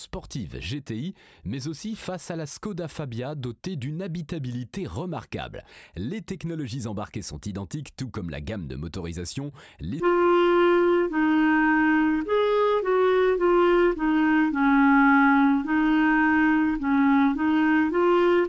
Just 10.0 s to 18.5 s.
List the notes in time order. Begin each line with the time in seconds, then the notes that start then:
10.00 F4
11.09 D#4
12.25 G#4
12.82 F#4
13.37 F4
13.95 D#4
14.51 C#4
15.64 D#4
16.78 C#4
17.34 D#4
17.90 F4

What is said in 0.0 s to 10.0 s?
sportive GTI, mais aussi face à la Skoda Fabia dotée d'une habitabilité remarquable. Les technologies embarquées sont identiques, tout comme la gamme de motorisation. Les